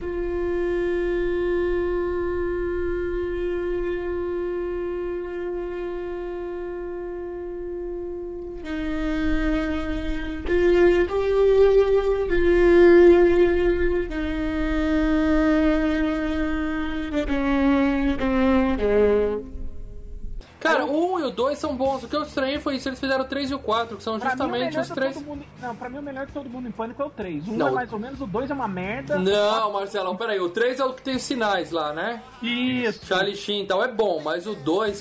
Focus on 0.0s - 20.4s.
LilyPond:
\new Staff \with { instrumentName = "viola" } { \time 4/4 \tempo 4 = 99 f'1~ | f'1~ | f'1~ | f'2~ f'16 dis'4.~ dis'16~ |
dis'4~ dis'16 f'4 g'4.~ g'16~ | g'16 f'2. dis'8.~ | dis'1~ | dis'16 d'16 cis'4. c'4 gis4 | }